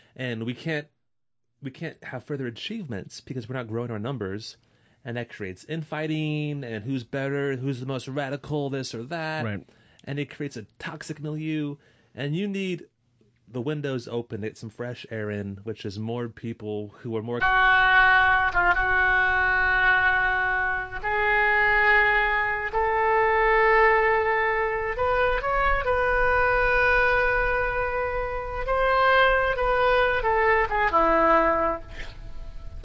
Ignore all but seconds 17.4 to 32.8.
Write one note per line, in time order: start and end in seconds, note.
17.40 18.52 F#4
18.53 18.74 F4
18.74 20.99 F#4
21.02 22.71 G#4
22.73 24.96 A4
24.96 25.41 B4
25.41 25.84 C#5
25.84 28.66 B4
28.66 29.56 C5
29.56 30.22 B4
30.22 30.67 A4
30.69 30.91 G#4
30.91 31.81 E4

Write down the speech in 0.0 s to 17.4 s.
and we can't we can't have further achievements because we're not growing our numbers, and that creates infighting and who's better, who's the most radical, this or that, Right. and it creates a toxic milieu. And you need the windows open, get some fresh air in, which is more people who are more